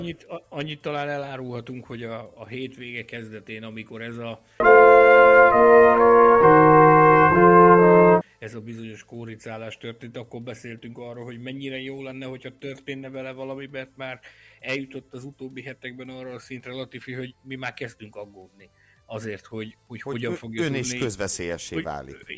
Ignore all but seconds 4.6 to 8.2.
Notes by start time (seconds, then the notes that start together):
4.60 A3 F4 C5 F5
5.51 A#3 A#4 D#5
5.98 C#5
6.40 D#3 F#4 C5
7.31 F3 F4 A4
7.78 D#4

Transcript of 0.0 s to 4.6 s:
Annyit, annyit talán elárulhatunk, hogy a, a hétvége kezdetén, amikor ez a,